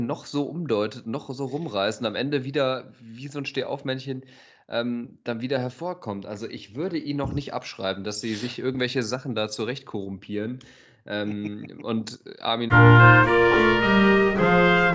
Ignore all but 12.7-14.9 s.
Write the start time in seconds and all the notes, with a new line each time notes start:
12.70 A#2 D4 F4 A#4
12.99 D#4 C5
13.23 A#3 F4 A#4 D5
13.54 A3
13.81 G3 G4 D#5
14.34 F3 G#4 C5
14.42 F5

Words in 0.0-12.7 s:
noch so umdeutet, noch so rumreißt und am Ende wieder wie so ein Stehaufmännchen ähm, dann wieder hervorkommt. Also ich würde ihn noch nicht abschreiben, dass sie sich irgendwelche Sachen da zurecht korrumpieren ähm, und Armin